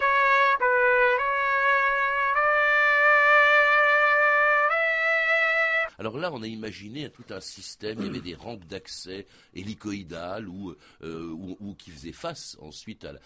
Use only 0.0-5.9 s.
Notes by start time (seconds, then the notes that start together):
0.00 C#5
0.60 B4
1.18 C#5
2.34 D5
4.69 E5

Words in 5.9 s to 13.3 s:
Alors là, on a imaginé tout un système. Il y avait des rampes d'accès hélicoïdales ou, euh, qui faisaient face ensuite